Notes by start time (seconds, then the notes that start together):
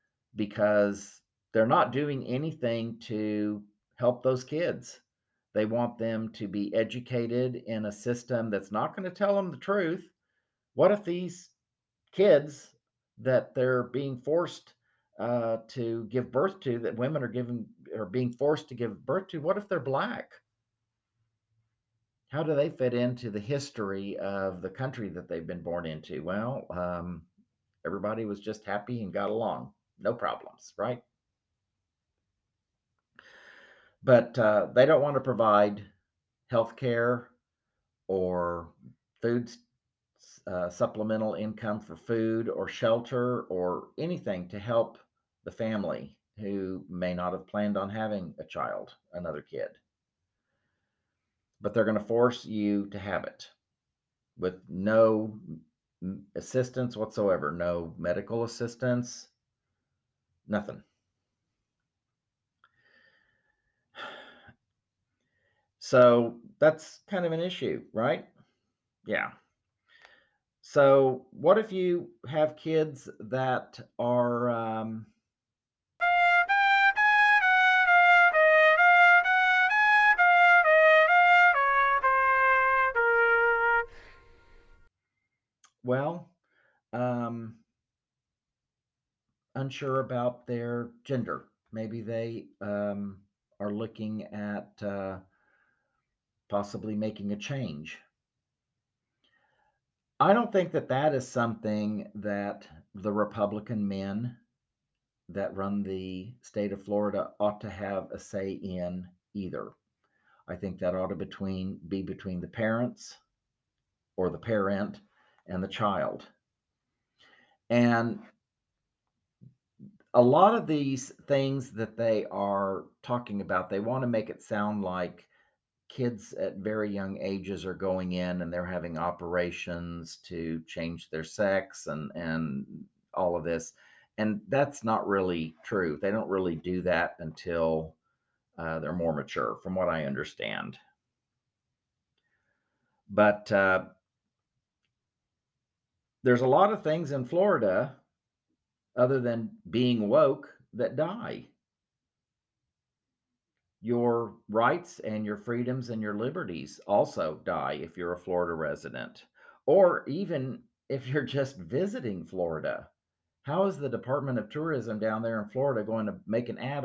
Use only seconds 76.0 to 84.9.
76.00 F5
76.48 G5
76.95 G#5
77.41 F#5
77.86 F5
78.32 D#5
78.77 F5
79.24 F#5
79.69 G#5
80.17 F5
80.63 D#5
81.07 F5
81.54 C#5
82.02 C5
82.94 A#4